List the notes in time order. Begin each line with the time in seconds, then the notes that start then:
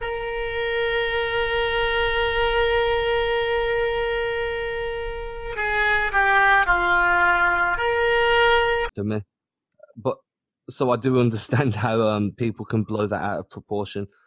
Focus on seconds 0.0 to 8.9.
0.01 A#4
5.56 G#4
6.12 G4
6.66 F4
7.77 A#4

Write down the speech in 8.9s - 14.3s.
to me. But so I do understand how um, people can blow that out of proportion,